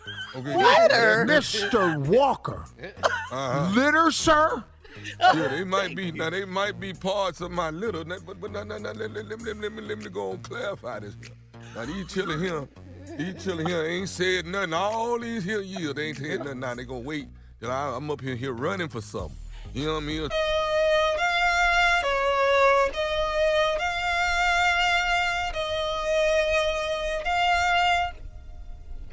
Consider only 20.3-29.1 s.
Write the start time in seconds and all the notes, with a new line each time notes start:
20.30 D#5
21.17 F5
22.02 C#5
22.93 D#5
23.79 F5
25.53 D#5
27.24 F5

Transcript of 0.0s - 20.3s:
Okay. Litter? Mr. Walker. Uh-huh. Litter, sir? Yeah, they might be. Now they might be parts of my little. But but now, now, now let, let, let, let, let me let me go and clarify this. Now these children here, these children here ain't said nothing. All these here years they ain't said nothing. Now they gonna wait till I, I'm up here here running for something. You know what I mean?